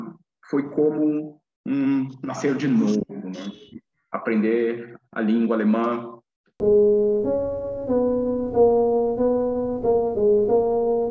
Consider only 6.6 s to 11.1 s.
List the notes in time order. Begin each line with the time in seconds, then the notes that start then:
6.60 G#3
7.24 C#4
7.87 B3
8.53 A#3
9.17 B3
9.83 A#3
10.15 G#3
10.48 A#3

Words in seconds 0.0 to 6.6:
foi como um nascer de novo, né? aprender a língua alemã,